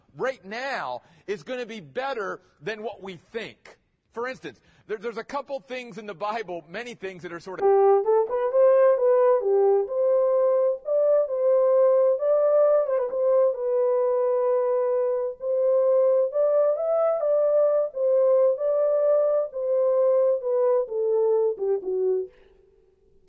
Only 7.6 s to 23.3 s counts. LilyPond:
\new Staff \with { instrumentName = "horn" } { \time 4/4 \tempo 4 = 131 g'4 a'8 b'8 c''4 b'4 | g'4 c''2 d''4 | c''2 d''4. c''16 b'16 | c''4 b'2.~ |
b'4 c''2 d''4 | e''4 d''4. c''4. | d''2 c''2 | b'4 a'4. g'8 fis'4 | }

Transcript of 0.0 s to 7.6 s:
right now, is going to be better than what we think For instance, there, there's a couple things in the Bible, many things that are sort